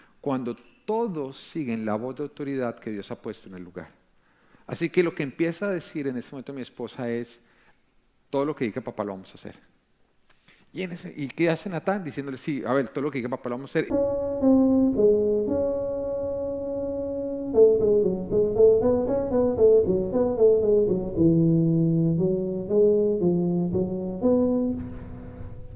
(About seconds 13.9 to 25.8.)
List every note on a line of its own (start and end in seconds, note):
13.90 14.41 C#4
14.41 14.92 C4
14.96 15.47 G#3
15.47 17.53 C#4
17.53 17.79 A3
17.80 18.02 G#3
18.02 18.28 F#3
18.30 18.55 G#3
18.55 18.81 A3
18.81 19.07 B3
19.07 19.31 C#4
19.31 19.57 B3
19.57 19.83 A3
19.86 20.12 F#3
20.12 20.37 B3
20.37 20.61 A3
20.61 20.87 G#3
20.88 21.14 F#3
21.16 22.18 E3
22.18 22.68 F#3
22.68 23.20 G#3
23.20 23.72 F3
23.73 24.21 F#3
24.21 24.73 B3